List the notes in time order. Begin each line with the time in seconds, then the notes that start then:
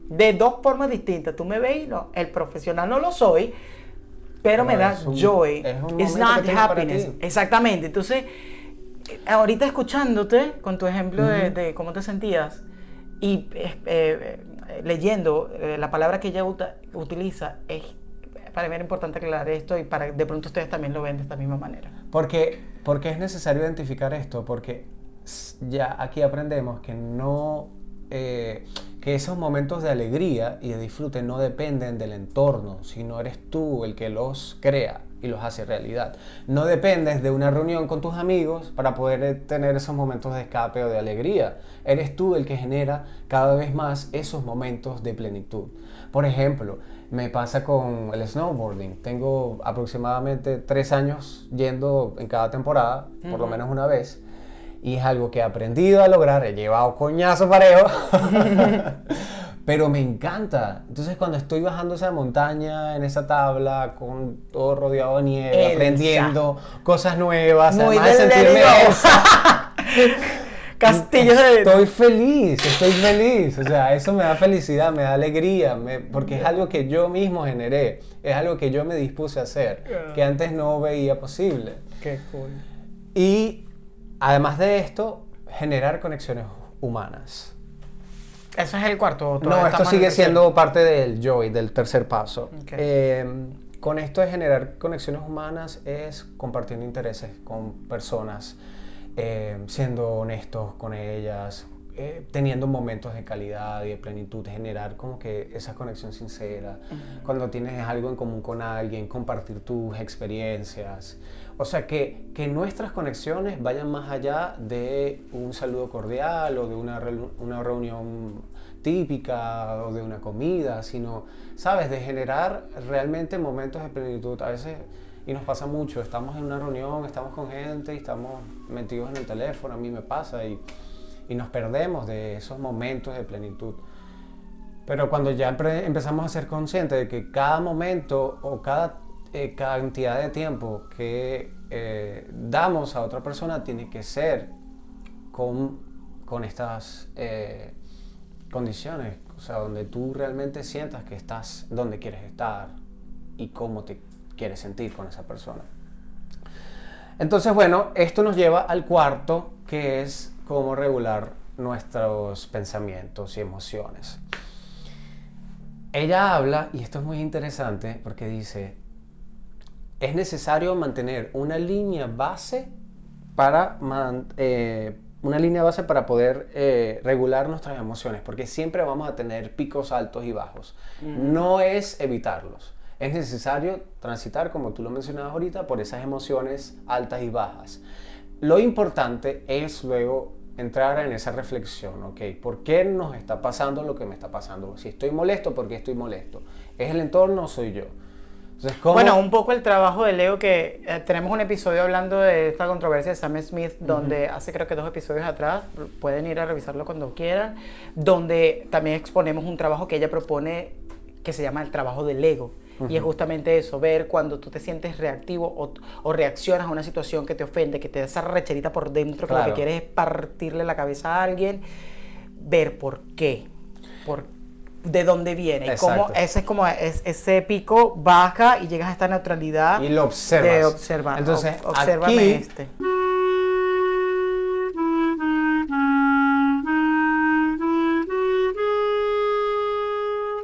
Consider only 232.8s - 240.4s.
232.80 F#4
234.74 E4
235.16 D#4
235.68 C#4
236.63 D#4
237.57 E4
238.06 F#4
238.54 G#4